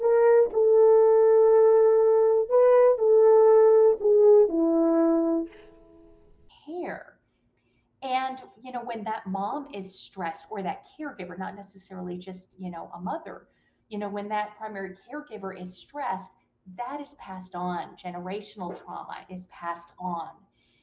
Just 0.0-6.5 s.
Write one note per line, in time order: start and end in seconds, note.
0.00 0.50 A#4
0.53 2.49 A4
2.49 2.98 B4
2.98 3.97 A4
4.00 4.48 G#4
4.48 5.47 E4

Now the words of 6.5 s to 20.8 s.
care. And, you know, when that mom is stressed or that caregiver, not necessarily just, you know, a mother, you know, when that primary caregiver is stressed, that is passed on. Generational trauma is passed on.